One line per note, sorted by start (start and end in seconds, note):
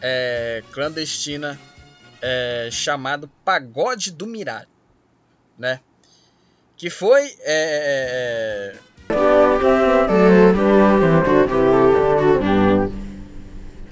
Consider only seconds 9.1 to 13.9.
9.10 9.60 B3
9.10 9.58 D4
9.10 9.57 D5
9.17 10.08 G4
9.58 9.81 C4
9.58 10.09 C4
9.58 10.07 E5
9.84 10.07 B3
10.07 10.55 F#3
10.07 10.55 A3
10.07 10.54 A4
10.07 10.29 D5
10.29 10.52 C5
10.54 11.01 G3
10.54 11.00 D4
10.54 11.24 G4
10.54 11.00 B4
11.00 11.25 E3
11.00 11.23 C4
11.00 11.47 C5
11.25 11.46 D3
11.25 11.48 D4
11.25 11.48 F#4
11.46 11.93 C3
11.46 11.95 E4
11.46 12.18 G4
11.46 11.71 B4
11.71 12.41 A4
11.95 12.39 D3
11.95 12.30 D4
12.18 12.40 F#4
12.32 12.44 C4
12.39 12.86 G2
12.39 12.91 B3
12.39 12.87 D4
12.39 12.91 G4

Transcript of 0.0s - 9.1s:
clandestina chamado Pagode do Mirage, né? Que foi é, é,